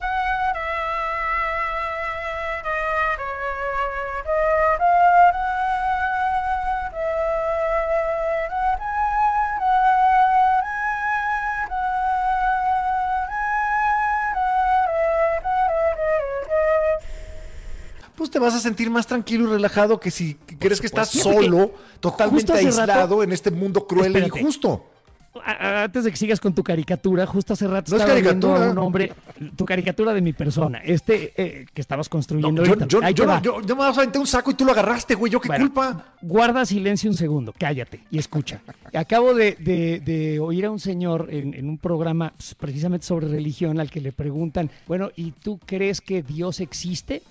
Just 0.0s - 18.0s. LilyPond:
\new Staff \with { instrumentName = "flute" } { \time 4/4 \tempo 4 = 113 fis''4 e''2.~ | e''4 dis''4 cis''2 | dis''4 f''4 fis''2~ | fis''4 e''2. |
fis''8 gis''4. fis''2 | gis''2 fis''2~ | fis''4 gis''2 fis''4 | e''4 fis''8 e''8 dis''8 cis''8 dis''4 | }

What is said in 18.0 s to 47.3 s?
pues te vas a sentir más tranquilo y relajado que si crees que estás solo, totalmente aislado rato- en este mundo cruel e injusto. A- a- Antes de que sigas con tu caricatura, justo hace rato No es estaba viendo a un hombre, tu caricatura de mi persona, este eh, que estabas No, construyendo yo, ahorita. yo, yo te no- yo- yo me aventé un saco y tú lo agarraste, güey. ¿Yo qué Bueno, culpa? Guarda silencio un segundo, cállate y escucha. Acabo de, de- de oír a un señor en, en un programa pues, precisamente sobre religión al que le preguntan, bueno, ¿y tú crees que Dios existe?